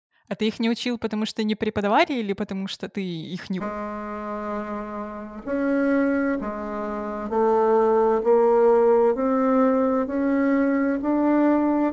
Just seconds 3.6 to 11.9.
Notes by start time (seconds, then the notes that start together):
3.60 G#3
5.45 C#4
6.40 G#3
7.29 A3
8.23 A#3
9.14 C4
10.06 C#4
11.02 D4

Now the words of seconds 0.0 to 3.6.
А ты их не учил, потому что не преподавали или потому что ты их не